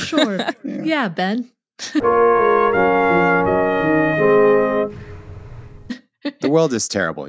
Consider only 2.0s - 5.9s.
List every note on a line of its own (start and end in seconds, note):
2.00 2.37 A#3
2.00 2.73 F4
2.00 4.16 A#4
2.00 2.72 C#5
2.37 2.73 G#3
2.72 3.08 F#3
2.72 4.17 C#4
2.72 3.44 F5
3.08 3.45 F3
3.45 3.79 F#3
3.45 4.90 D#5
3.79 4.16 D#3
4.16 4.89 G#3
4.16 4.89 C4
4.16 4.88 G#4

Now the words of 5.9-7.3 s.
the world is terrible.